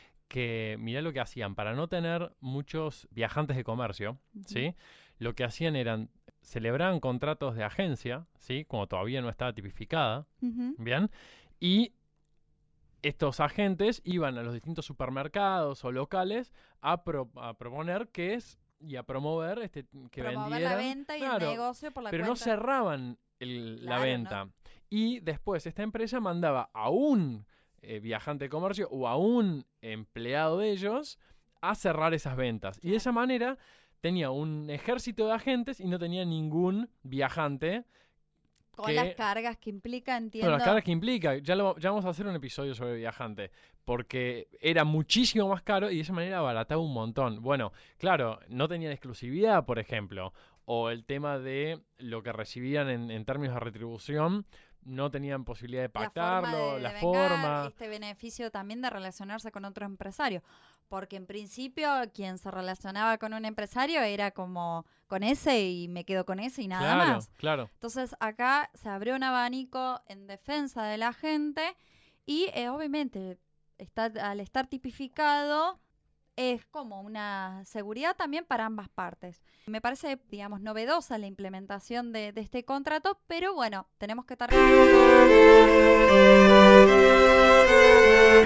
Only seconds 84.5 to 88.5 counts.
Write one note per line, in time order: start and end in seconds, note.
84.51 84.90 C4
84.51 86.09 E4
84.51 85.28 G4
84.51 86.07 C5
84.90 85.29 B3
85.28 86.08 A3
85.28 85.67 A4
85.69 86.48 C5
86.07 86.87 G3
86.07 87.67 G4
86.07 86.86 D5
86.48 86.85 B4
86.85 87.64 C4
86.85 88.43 C5
86.85 87.66 E5
87.64 88.03 B3
87.64 88.45 A4
87.64 88.45 F#5
88.03 88.43 A3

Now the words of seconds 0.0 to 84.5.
que mirá lo que hacían, para no tener muchos viajantes de comercio, ¿sí? Lo que hacían eran, celebraban contratos de agencia, ¿sí? Como todavía no estaba tipificada. Bien. Y estos agentes iban a los distintos supermercados o locales a, pro- a proponer que es y a promover este que Promover vendieran. la venta y Claro, el negocio por la pero no cerraban el- la venta. Y después esta empresa mandaba a un eh, viajante de comercio o a un empleado de ellos a cerrar esas ventas. Y de esa manera tenía un ejército de agentes y no tenía ningún viajante Con que- las cargas que implica, entiendo. bueno, las cargas que implica, ya, lo, ya vamos a hacer un episodio sobre viajante, porque era muchísimo más caro y de esa manera abarataba un montón. Bueno, claro, no tenían exclusividad, por ejemplo, o el tema de lo que recibían en, en términos de retribución, no tenían posibilidad de la forma pactarlo, de la forma. este beneficio también de relacionarse con otro empresario. Porque en principio quien se relacionaba con un empresario era como con ese y me quedo con ese y nada claro, más. claro. Entonces acá se abrió un abanico en defensa de la gente y eh, obviamente está, al estar tipificado es como una seguridad también para ambas partes. Me parece, digamos, novedosa la implementación de, de este contrato, pero bueno, tenemos que estar